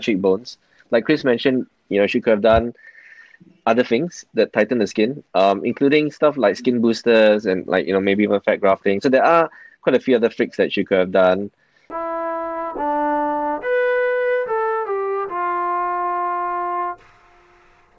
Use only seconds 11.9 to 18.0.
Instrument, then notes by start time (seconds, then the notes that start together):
trombone
11.90 E4
12.77 D4
13.61 B4
14.46 A4
14.86 G4
15.28 F4